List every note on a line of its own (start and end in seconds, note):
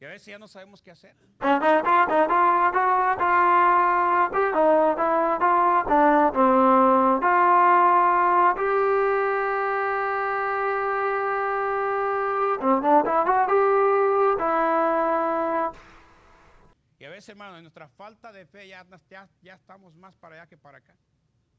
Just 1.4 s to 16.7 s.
1.42 1.61 C#4
1.61 1.83 D#4
1.85 2.07 F4
2.09 2.29 D#4
2.29 2.73 F4
2.73 3.18 F#4
3.19 4.31 F4
4.33 4.53 G4
4.53 4.97 D#4
4.97 5.40 E4
5.40 5.85 F4
5.88 6.33 D4
6.33 7.21 C4
7.21 8.56 F4
8.56 12.59 G4
12.60 12.82 C4
12.82 13.04 D4
13.05 13.26 E4
13.26 13.48 F#4
13.48 14.37 G4
14.39 15.73 E4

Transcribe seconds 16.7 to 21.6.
Y a veces, hermano, en nuestra falta de fe ya, ya, estamos más para allá que para acá.